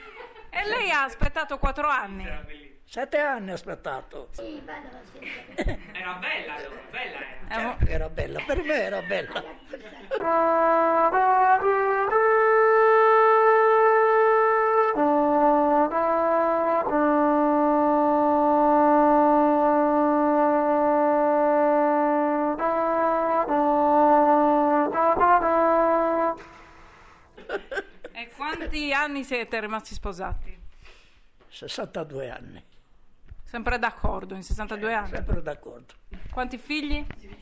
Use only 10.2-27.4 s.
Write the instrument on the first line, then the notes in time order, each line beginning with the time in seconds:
trombone
10.20 E4
11.12 F#4
11.61 G4
12.10 A4
14.95 D4
15.90 E4
16.88 D4
22.58 E4
23.47 D4
24.93 E4
25.19 F4
25.41 E4